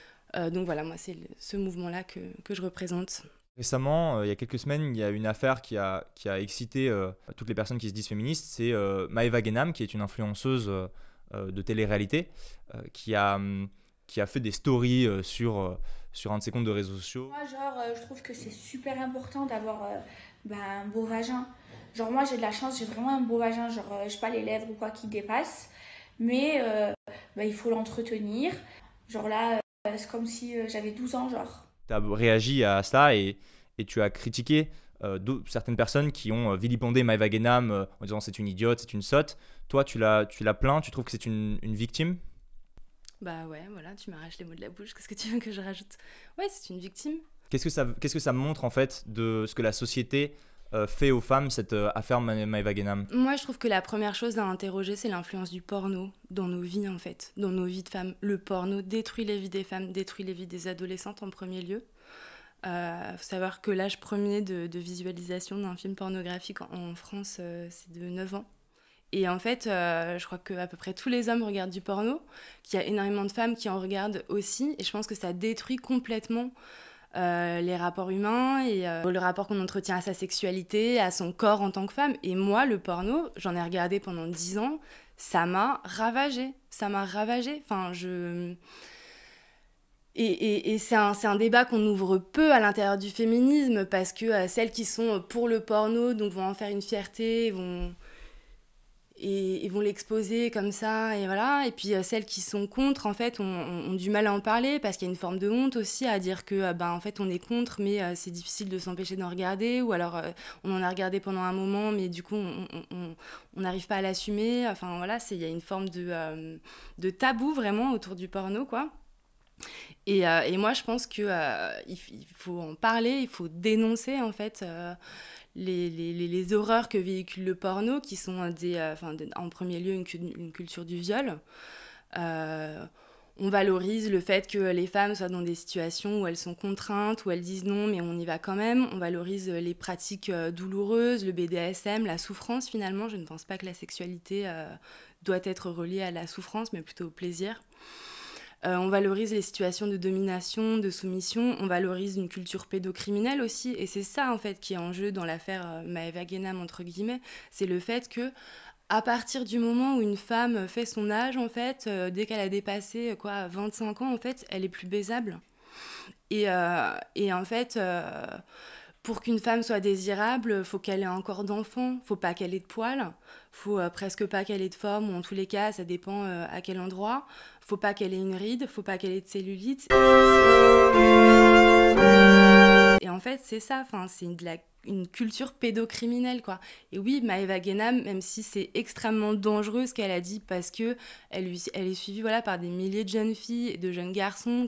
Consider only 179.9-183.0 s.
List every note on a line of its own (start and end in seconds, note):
179.90 180.42 C4
179.90 180.92 G4
179.90 181.96 C5
179.90 180.92 E5
180.43 180.92 A#3
180.92 181.96 A3
180.92 181.95 F4
180.92 181.96 F5
181.96 182.98 G3
181.96 182.98 A#4
181.96 182.98 C#5
181.96 182.98 G5